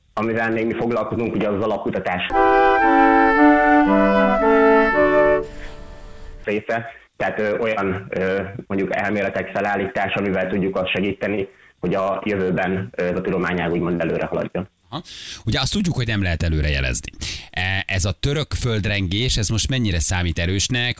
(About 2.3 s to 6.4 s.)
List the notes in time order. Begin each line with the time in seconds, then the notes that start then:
2.30 E4 G4 B4 G5
2.79 C#4 E4 A4
3.34 D4 F#5
3.85 G3 B4 E5
4.15 C#4
4.24 B3
4.38 A3 C#4 A4
4.90 D3 F#4 D5